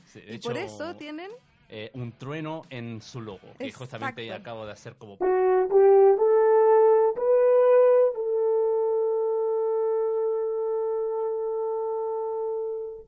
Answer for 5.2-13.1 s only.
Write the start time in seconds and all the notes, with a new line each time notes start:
5.20 F#4
5.70 G4
6.17 A4
7.16 B4
8.14 A4